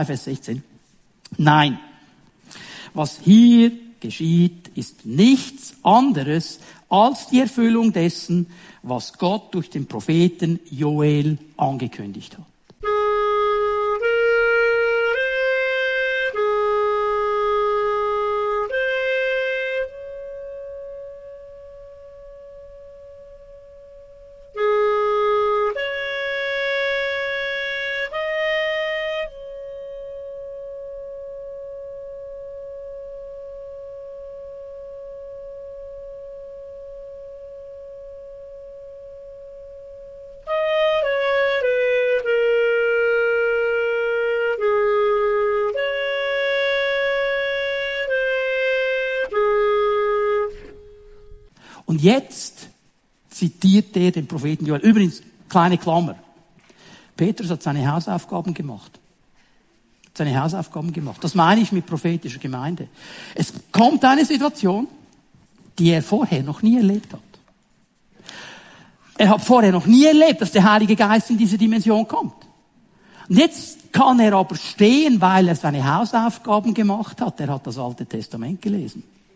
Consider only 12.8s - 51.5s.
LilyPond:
\new Staff \with { instrumentName = "clarinet" } { \time 4/4 \tempo 4 = 51 gis'4 ais'4 c''4 gis'4~ | gis'4 c''4 cis''2~ | cis''2 gis'4 cis''4~ | cis''4 dis''4 cis''2~ |
cis''1~ | cis''2.~ cis''8 dis''8 | cis''8 b'8 ais'2 gis'4 | cis''2 c''4 gis'4 | }